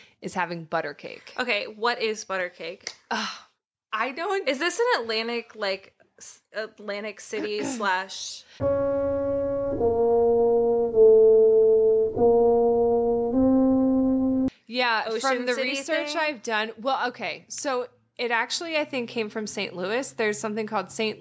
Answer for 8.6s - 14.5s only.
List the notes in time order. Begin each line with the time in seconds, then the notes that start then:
8.60 C#4
9.79 A#3
10.92 A3
12.16 A#3
13.32 C4